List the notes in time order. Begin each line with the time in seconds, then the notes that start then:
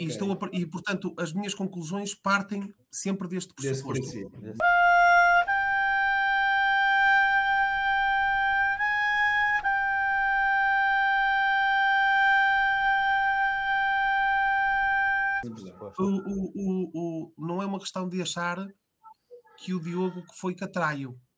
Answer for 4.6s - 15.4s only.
4.60 F5
5.46 G5
8.77 G#5
9.62 G5